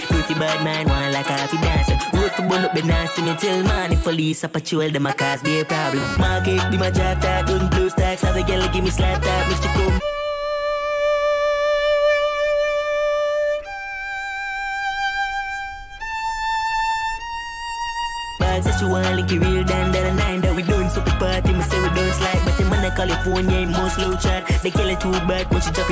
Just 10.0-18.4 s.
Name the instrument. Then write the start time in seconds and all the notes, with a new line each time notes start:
violin
10.00 D5
13.64 G5
15.99 A5
17.19 A#5